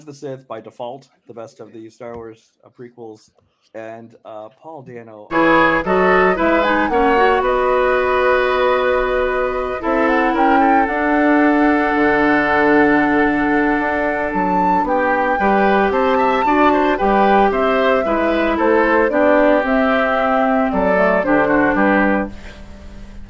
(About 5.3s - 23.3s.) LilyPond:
<<
  \new Staff \with { instrumentName = "flute" } { \time 4/4 \tempo 4 = 113 cis''4 dis''4 e''8 gis''8 fis''4 | dis''1~ | dis''8 e''8 fis''8 g''4 fis''4.~ | fis''1~ |
fis''4 a''4 g''2 | a''2 g''4 e''4~ | e''4 c''4 d''4 e''4~ | e''4 d''4 c''4 b'4 | }
  \new Staff \with { instrumentName = "oboe" } { \time 4/4 gis'4 a'4 b'4 cis''4 | b'1~ | b'8 a'4 ais'8 a'2~ | a'1~ |
a'2 g'4 b'4 | c''8 e''8 d''8 c''8 b'4 c''4 | b'4 a'4 g'2~ | g'4 a'4 g'8 fis'8 g'4 | }
  \new Staff \with { instrumentName = "clarinet" } { \time 4/4 e'4 fis'4 e'8 dis'8 cis'8 fis'8~ | fis'1~ | fis'8 e'2 d'4.~ | d'1~ |
d'2. g'4~ | g'4 fis'4 g'2 | e'2 d'4 c'4~ | c'4. a8 d'2 | }
  \new Staff \with { instrumentName = "bassoon" } { \time 4/4 e4 fis4 gis4 ais4 | b1~ | b8 c'4 cis'4 d'4.~ | d'8 d2.~ d8 |
d'4 fis4 b4 g4 | c'4 d'4 g4 c'4 | gis4 a4 b4 c'4~ | c'4 fis4 d4 g4 | }
>>